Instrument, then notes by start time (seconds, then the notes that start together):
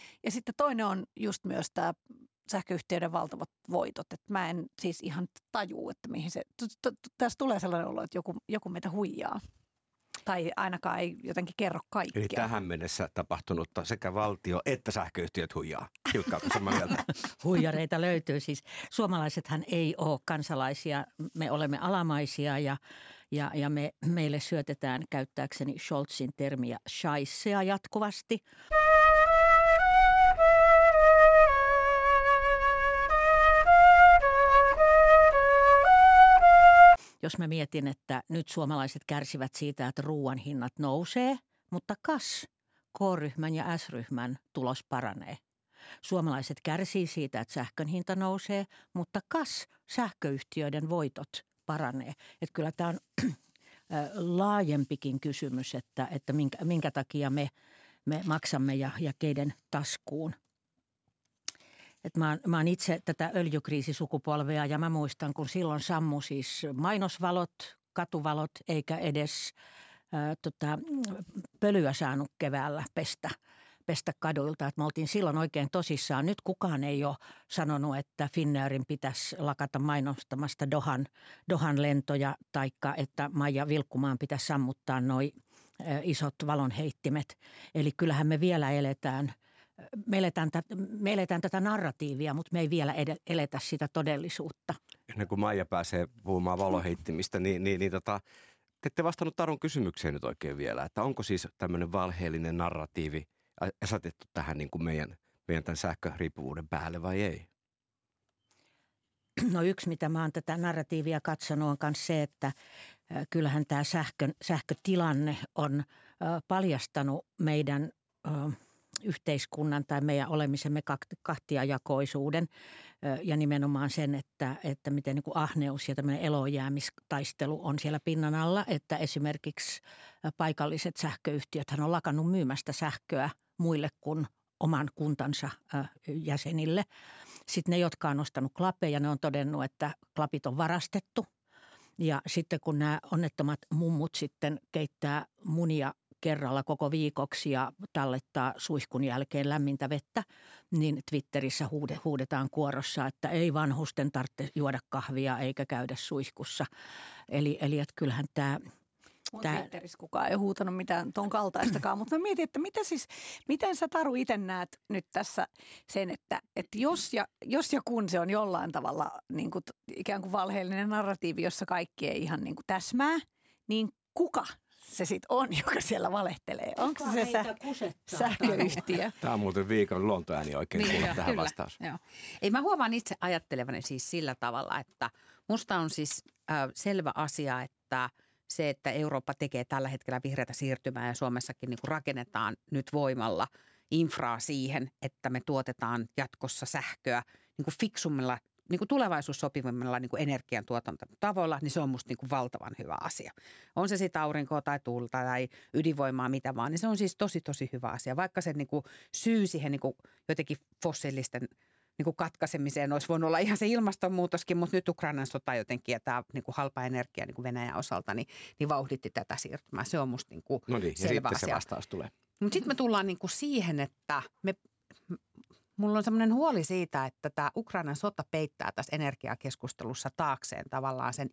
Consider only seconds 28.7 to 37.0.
flute
28.71 D#5
29.26 E5
29.78 F#5
30.37 E5
30.92 D#5
31.46 C#5
33.09 D#5
33.65 F5
34.20 C#5
34.76 D#5
35.32 C#5
35.84 F#5
36.40 F5